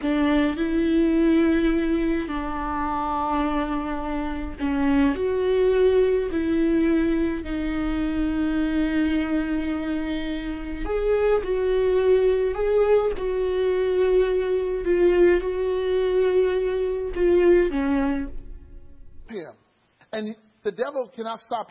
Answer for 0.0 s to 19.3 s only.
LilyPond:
\new Staff \with { instrumentName = "viola" } { \time 4/4 \tempo 4 = 105 d'4 e'2. | d'1 | cis'4 fis'2 e'4~ | e'4 dis'2.~ |
dis'2. gis'4 | fis'2 gis'4 fis'4~ | fis'2 f'4 fis'4~ | fis'2 f'4 cis'4 | }